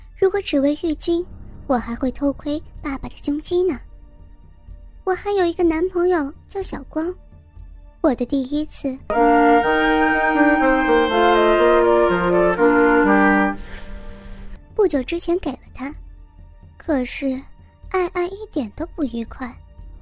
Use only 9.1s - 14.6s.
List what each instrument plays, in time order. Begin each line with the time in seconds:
9.10 bassoon A#3, clarinet D4, oboe A#4, flute F5
9.61 bassoon D#3, clarinet D#4, flute G5
10.12 bassoon D#4
10.34 bassoon D4
10.60 bassoon C4, oboe C5
10.86 bassoon A#3
11.08 bassoon A3, clarinet F4, flute F5
11.34 flute D#5
11.57 bassoon A#3
11.83 oboe A#4, flute D5
12.09 bassoon F3, flute C5
12.29 oboe A4, flute D5
12.55 bassoon A#3, clarinet D4, oboe F4, flute A#4
13.03 bassoon G3, oboe G4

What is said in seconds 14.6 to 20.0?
不久之前给了他，可是。爱爱一点都不愉快，